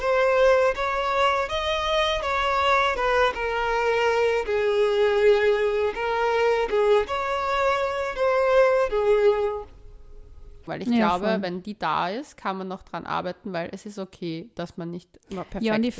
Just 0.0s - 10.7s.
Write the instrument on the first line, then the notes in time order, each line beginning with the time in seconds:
violin
0.00 C5
0.75 C#5
1.48 D#5
2.22 C#5
2.96 B4
3.34 A#4
4.45 G#4
5.95 A#4
6.70 G#4
7.07 C#5
8.15 C5
8.89 G#4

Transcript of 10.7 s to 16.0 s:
Weil ich Ja, glaube, voll. wenn die da ist, kann man noch dran arbeiten, weil es ist okay, dass man nicht immer perfekt ja, und ich ist.